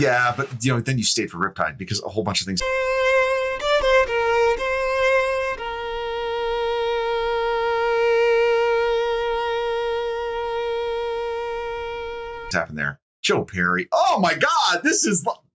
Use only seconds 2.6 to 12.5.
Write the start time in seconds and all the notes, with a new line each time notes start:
2.60 C5
3.60 D5
3.81 C5
4.07 A#4
4.58 C5
5.57 A#4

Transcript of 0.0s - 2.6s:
Yeah, but you know, then you stayed for Riptide because a whole bunch of things